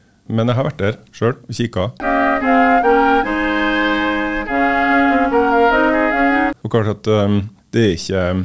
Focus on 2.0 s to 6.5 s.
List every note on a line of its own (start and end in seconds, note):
2.00 2.39 A#3
2.00 2.41 C#4
2.00 2.40 G4
2.00 2.42 D#5
2.39 2.80 C4
2.39 2.82 C4
2.39 2.81 G#4
2.39 2.82 F5
2.82 3.23 A#3
2.82 3.22 C#4
2.82 3.24 A#4
2.82 3.22 G5
3.22 4.48 G#3
3.22 4.46 D#4
3.22 4.45 C5
3.22 4.45 G#5
4.45 4.88 C#3
4.45 5.71 C#4
4.45 5.27 G#4
4.45 5.30 F5
4.88 5.09 C#4
5.09 5.30 C4
5.30 5.70 A#3
5.30 5.92 A#4
5.30 5.51 F#5
5.51 5.71 F5
5.70 6.11 C4
5.70 6.11 D#4
5.70 6.11 D#5
5.92 6.53 G#4
6.11 6.31 C#4
6.11 6.53 C#4
6.11 6.28 F5
6.28 6.51 D#4
6.28 6.49 F#5